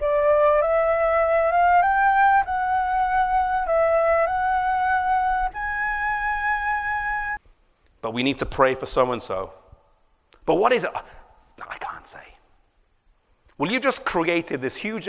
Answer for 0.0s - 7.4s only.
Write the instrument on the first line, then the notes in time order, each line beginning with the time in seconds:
flute
0.00 D5
0.61 E5
1.51 F5
1.82 G5
2.45 F#5
3.67 E5
4.26 F#5
5.53 G#5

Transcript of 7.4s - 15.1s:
but we need to pray for so and so. But what is it? I can't say. Well, you just created this huge